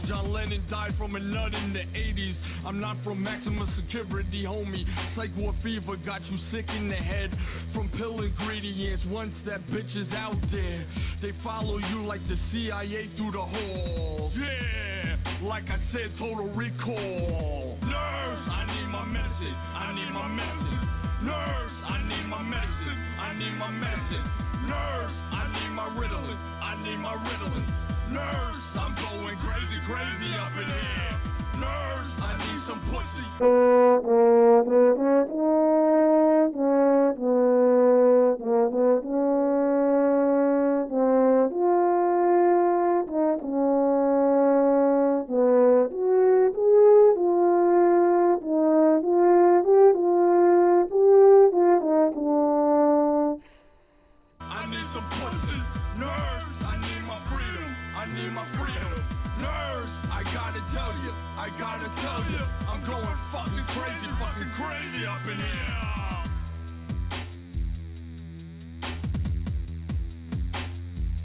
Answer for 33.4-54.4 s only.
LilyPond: \new Staff \with { instrumentName = "horn" } { \time 4/4 \tempo 4 = 96 b4 ais4 b8 cis'8 dis'4~ | dis'4 cis'4 b2 | ais8 b8 cis'2. | c'4 f'2~ f'8 dis'8 |
cis'2. b4 | fis'4 gis'4 f'2 | dis'4 f'4 g'8 f'4. | g'4 f'8 dis'8 d'2 | }